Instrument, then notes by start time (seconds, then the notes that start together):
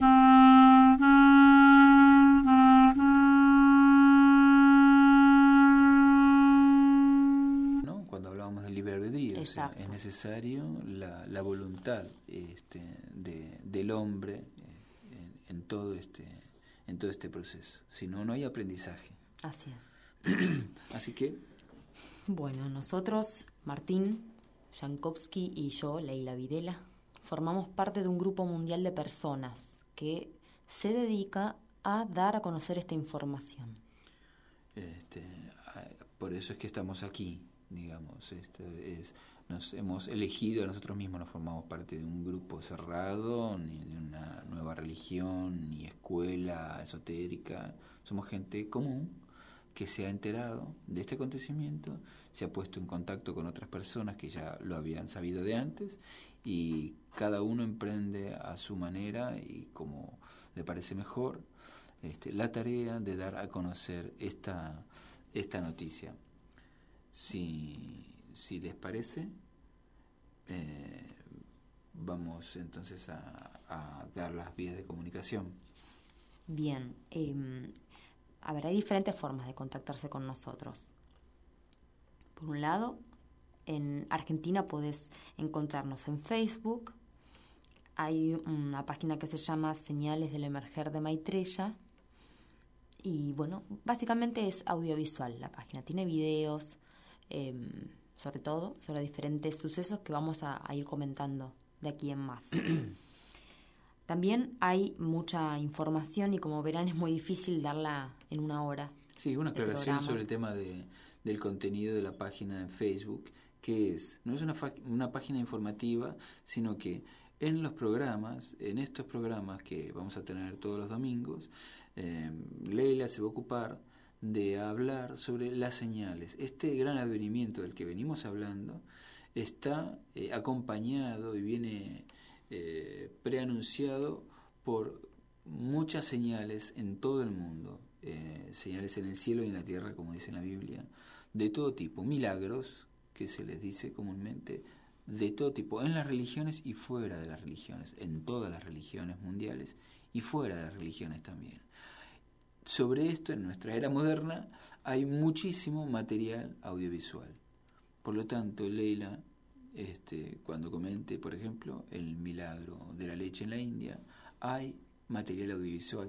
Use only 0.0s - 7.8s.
clarinet
0.00 C4
0.98 C#4
2.44 C4
2.95 C#4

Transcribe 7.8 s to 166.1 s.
¿no? Cuando hablábamos del libre albedrío. es necesario la, la voluntad este, de, del hombre eh, en, en, todo este, en todo este proceso. Si no, no hay aprendizaje. Así es. Así que... Bueno, nosotros, Martín, Jankowski y yo, Leila Videla, formamos parte de un grupo mundial de personas que se dedica a dar a conocer esta información este, por eso es que estamos aquí, digamos. Este, es, nos hemos elegido nosotros mismos, no formamos parte de un grupo cerrado, ni de una nueva religión, ni escuela esotérica. Somos gente común que se ha enterado de este acontecimiento, se ha puesto en contacto con otras personas que ya lo habían sabido de antes y cada uno emprende a su manera y como le parece mejor este, la tarea de dar a conocer esta, esta noticia. Si, si les parece, eh, vamos entonces a, dar las vías de comunicación. Bien, eh, a ver, hay diferentes formas de contactarse con nosotros. Por un lado, en Argentina podés encontrarnos en Facebook. Hay una página que se llama Señales del Emerger de Maitreya y bueno, básicamente es audiovisual la página, tiene videos, em, sobre todo, sobre diferentes sucesos que vamos a, ir comentando de aquí en más. También hay mucha información y como verán es muy difícil darla en una hora. Sí, una aclaración sobre el tema de, del contenido de la página de Facebook, que es, no es una, una página informativa, sino que en los programas, en estos programas que vamos a tener todos los domingos, eh, Leila se va a ocupar de hablar sobre las señales. Este gran advenimiento del que venimos hablando está eh, acompañado y viene eh, preanunciado por muchas señales en todo el mundo, eh, señales en el cielo y en la tierra, como dice la Biblia, de todo tipo, milagros, que se les dice comúnmente, de todo tipo, en las religiones y fuera de las religiones, en todas las religiones mundiales y fuera de las religiones también. Sobre esto, en nuestra era moderna, hay muchísimo material audiovisual. Por lo tanto, Leila, este, cuando comente, por ejemplo, el milagro de la leche en la India, hay material audiovisual